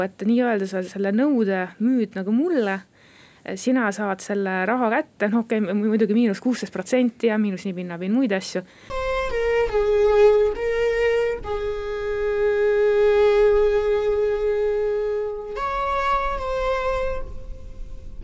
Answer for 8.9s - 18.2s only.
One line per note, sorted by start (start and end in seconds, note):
8.90 9.31 C5
9.31 9.69 A#4
9.69 10.52 G#4
10.55 11.38 A#4
11.44 15.56 G#4
15.56 16.38 C#5
16.38 17.21 C5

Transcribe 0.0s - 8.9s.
et nii-öelda sa selle nõude müüd nagu mulle sina saad selle raha kätte, noh okei okay,, muidugi miinus kuusteist protsenti ja miinus nii pinna, muid asju.